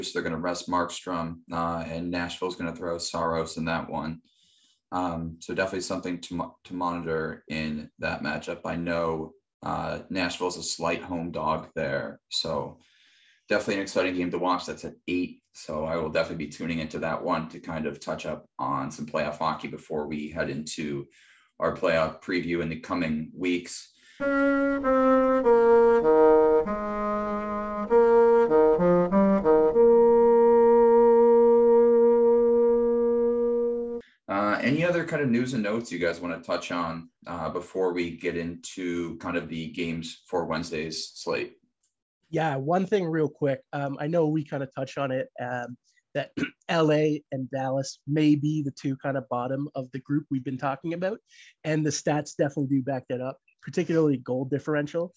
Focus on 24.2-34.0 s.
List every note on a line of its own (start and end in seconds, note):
24.20 24.80 C#4
24.83 25.43 C4
25.43 26.01 A#3
26.01 26.63 D#3
26.65 27.87 G#3
27.89 28.47 A#3
28.47 28.77 D#3
28.77 29.08 F3
29.10 29.41 G3
29.42 29.72 D#3
29.72 34.01 A#3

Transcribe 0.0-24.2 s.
So they're going to rest Markstrom, uh, and Nashville's going to throw Saros in that one. Um, so definitely something to to monitor in that matchup. I know uh, Nashville's a slight home dog there, so definitely an exciting game to watch. That's at eight, so I will definitely be tuning into that one to kind of touch up on some playoff hockey before we head into our playoff preview in the coming weeks.